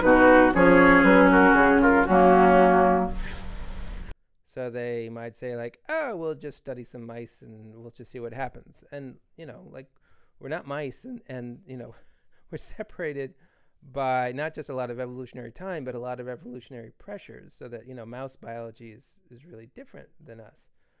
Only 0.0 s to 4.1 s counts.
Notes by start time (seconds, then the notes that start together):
0.00 B2 D#4 F#4 B4
0.53 F3 C#4 G#4 C#5
1.03 F#3 B4
1.31 F#4 A#4
1.53 C#3 G#4
1.81 F4 A#4
2.05 F#3 A#3 C#4 F#4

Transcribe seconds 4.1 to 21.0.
So they might say like, "Oh, we'll just study some mice and we'll just see what happens." And you know, like we're not mice, and and you know, we're separated by not just a lot of evolutionary time, but a lot of evolutionary pressures. So that you know, mouse biology is is really different than us.